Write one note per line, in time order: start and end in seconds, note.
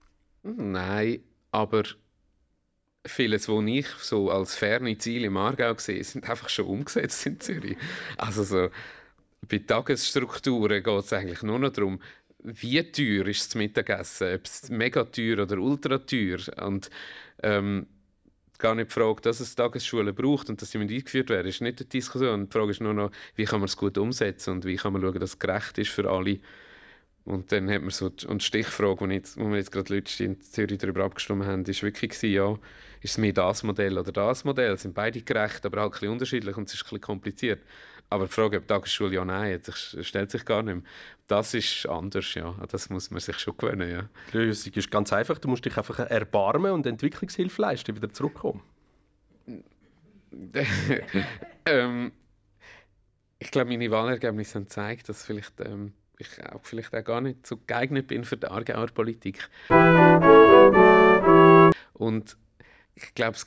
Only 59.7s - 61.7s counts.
59.70 60.21 E3
59.70 59.95 E4
59.70 59.96 G4
59.70 60.20 B4
59.95 60.21 D4
59.95 60.20 F#4
60.20 60.46 A3
60.20 60.48 C#4
60.20 60.71 E4
60.20 60.72 C#5
60.46 60.72 G3
60.46 60.73 B3
60.72 61.24 F#3
60.72 61.20 A3
60.72 61.21 F#4
60.72 61.23 D5
61.20 61.72 E3
61.20 61.72 E4
61.20 61.72 G4
61.20 61.72 C#5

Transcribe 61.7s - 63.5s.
Und ich glaube, es